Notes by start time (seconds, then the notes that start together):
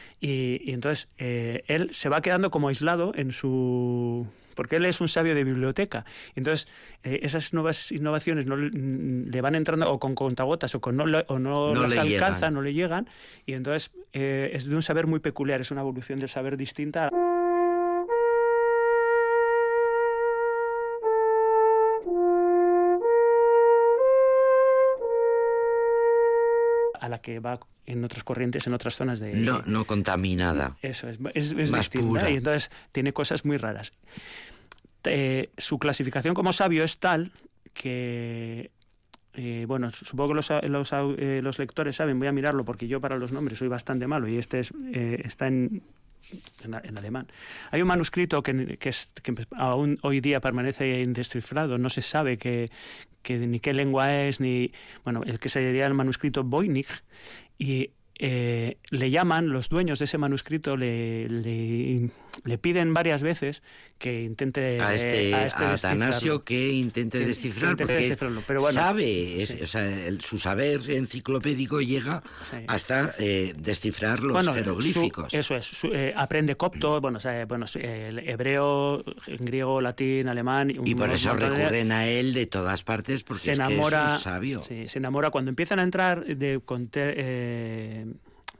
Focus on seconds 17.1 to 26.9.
17.11 F4
18.08 A#4
21.02 A4
22.05 F4
23.01 A#4
23.97 C5
25.00 A#4